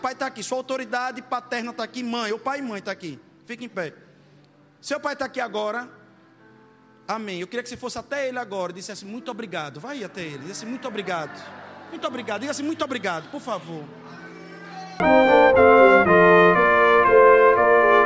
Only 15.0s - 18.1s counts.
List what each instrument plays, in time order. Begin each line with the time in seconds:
15.00 tuba C4, trombone D#4, horn C5, trumpet G5
15.26 tuba A#3, trombone D4
15.55 tuba A3, trombone C4, trumpet F5
15.79 tuba G3
16.04 tuba F3, trombone F4, horn A4, trumpet D#5
16.54 tuba A#3, horn A#4, trumpet D5
17.04 tuba A3, trumpet C5, horn C5
17.56 tuba A#3, horn A#4, trumpet D5
17.80 horn G#4